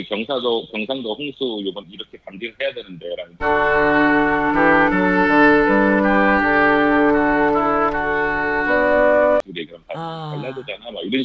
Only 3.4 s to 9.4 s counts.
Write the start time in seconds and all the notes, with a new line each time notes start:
3.40 D3 D4 F#4 A4
4.52 E3 G4
4.90 F#3 A4
5.27 D3
5.65 G3 B4
6.02 G4
6.40 D3 A4
7.13 F#4
7.54 E4
7.92 F#4
8.65 B3 D5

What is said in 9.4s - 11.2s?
식으로 얘기하면 아. 전라도잖아 막 이런